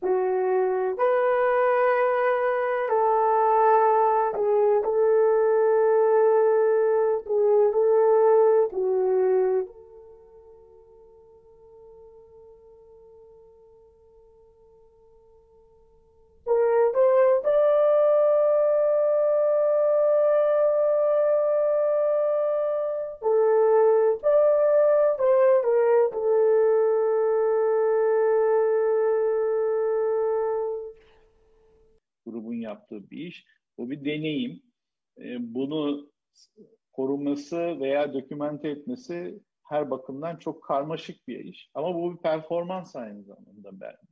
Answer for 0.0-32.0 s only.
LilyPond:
\new Staff \with { instrumentName = "horn" } { \time 4/4 \tempo 4 = 62 fis'4 b'2 a'4~ | a'8 gis'8 a'2~ a'8 gis'8 | a'4 fis'4 a'2~ | a'1~ |
a'4 ais'8 c''8 d''2~ | d''1 | a'4 d''4 c''8 ais'8 a'4~ | a'1 | }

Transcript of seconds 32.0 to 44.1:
grubun yaptığı bir iş. Bu bir deneyim. E, bunu koruması veya dokümente etmesi her bakımdan çok karmaşık bir iş. Ama bu bir performans aynı zamanda ben,